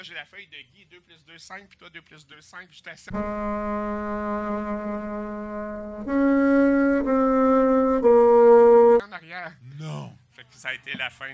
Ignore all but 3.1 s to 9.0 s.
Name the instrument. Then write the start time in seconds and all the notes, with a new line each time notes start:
bassoon
3.13 G#3
6.05 C#4
7.04 C4
8.01 A#3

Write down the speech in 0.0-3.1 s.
j'ai la feuille de Guy, 2 plus 2, 5, puis toi, 2 plus 2, 5, puis j'étais assis